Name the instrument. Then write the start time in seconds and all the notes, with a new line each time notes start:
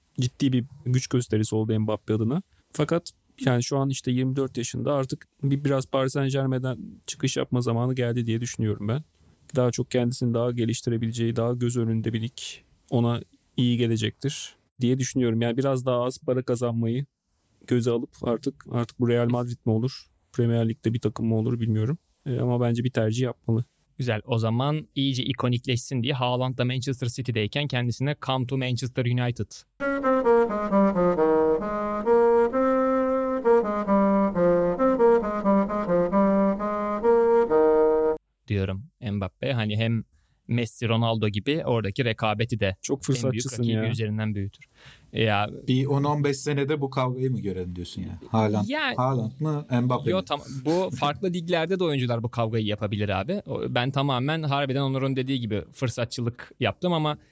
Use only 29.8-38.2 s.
bassoon
29.80 C#4
30.02 C4
30.23 A#3
30.48 G#3
30.70 G3
30.94 F3
31.15 D#3
31.59 G#3
32.04 A#3
32.51 C4
33.43 A#3
33.62 G#3
33.86 G3
34.34 F3
34.77 C4
34.97 A#3
35.21 G#3
35.43 G3
35.68 G#3
35.86 F3
36.11 G3
36.58 G#3
37.01 A#3
37.48 D#3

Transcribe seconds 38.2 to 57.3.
diyorum Mbappe. Hani hem Messi, Ronaldo gibi oradaki rekabeti de çok fırsatçısın ya. üzerinden büyütür. Ya bir 10-15 senede bu kavgayı mı görelim diyorsun ya? Haaland, ya, Haaland mı Mbappe yo, tam, bu farklı liglerde de oyuncular bu kavgayı yapabilir abi. Ben tamamen harbiden Onur'un dediği gibi fırsatçılık yaptım ama